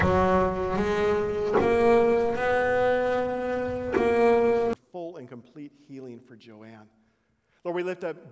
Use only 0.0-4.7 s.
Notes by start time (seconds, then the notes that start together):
0.00 F#3
0.76 G#3
1.60 A#3
2.35 B3
3.96 A#3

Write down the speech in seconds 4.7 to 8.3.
full and complete healing for Joanne. Lord, we lift up